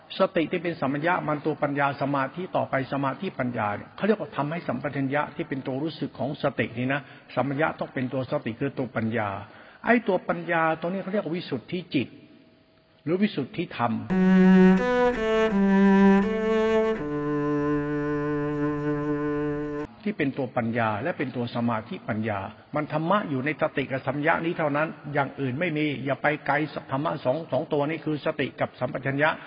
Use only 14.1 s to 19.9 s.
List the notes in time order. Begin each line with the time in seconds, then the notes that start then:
14.10 F#3
14.77 B3
15.15 A3
15.50 G3
16.23 A3
16.98 D3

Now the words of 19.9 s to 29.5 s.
ที่เป็นตัวปัญญา และเป็นตัวสมาธิปัญญามันธรรมะอยู่ในสติกับสัมยานี้เท่านั้น อย่างอื่นไม่มี อย่าไปไกลธรรมะสองสองตัวนี้คือสติกับสัมปชัญญะ